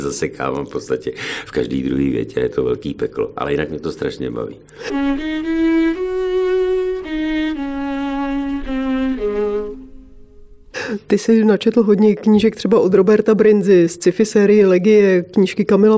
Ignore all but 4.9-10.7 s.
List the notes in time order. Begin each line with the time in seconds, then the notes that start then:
4.90 C#4
5.17 D#4
5.43 E4
5.94 F#4
7.05 D#4
7.55 C#4
8.66 C4
9.17 G#3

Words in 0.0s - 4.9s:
zasekávám v podstatě v každý druhý větě, je to velký peklo, ale jinak mě to strašně baví.